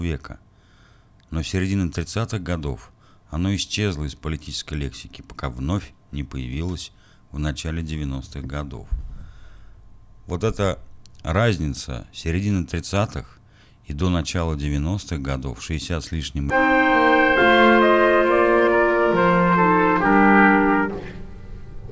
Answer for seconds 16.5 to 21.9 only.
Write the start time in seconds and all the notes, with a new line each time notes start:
16.50 C4 D#4 C5 G5
16.92 A#3
17.35 A3 F4 F5
17.81 D#5
18.24 A#3 D5
18.71 A#4
19.12 F3 C5
19.56 D#4 A4
19.99 G3 D4 G4 A#4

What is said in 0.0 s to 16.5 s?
века. Но в середине 30-х годов оно исчезло из политической лексики, пока вновь не появилось в начале 90-х годов. Вот эта разница середины 30-х и до начала 90-х годов, 60 с лишним